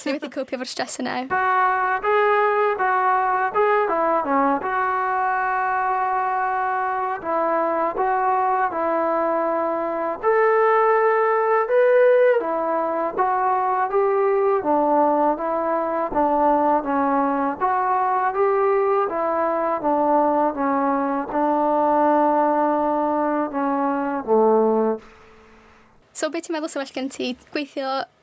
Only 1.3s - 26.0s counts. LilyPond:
\new Staff \with { instrumentName = "trombone" } { \time 4/4 \tempo 4 = 81 fis'4 gis'4 fis'4 gis'8 e'8 | cis'8 fis'2.~ fis'8 | e'4 fis'4 e'2 | a'2 b'4 e'4 |
fis'4 g'4 d'4 e'4 | d'4 cis'4 fis'4 g'4 | e'4 d'4 cis'4 d'4~ | d'2 cis'4 a4 | }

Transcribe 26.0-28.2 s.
So beth ti'n meddwl sy'n well gen ti gweithio